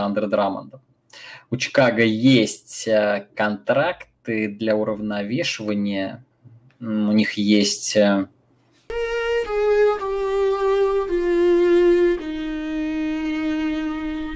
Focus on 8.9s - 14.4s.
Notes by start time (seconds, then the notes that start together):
8.90 A#4
9.45 G#4
9.99 G4
11.09 F4
12.19 D#4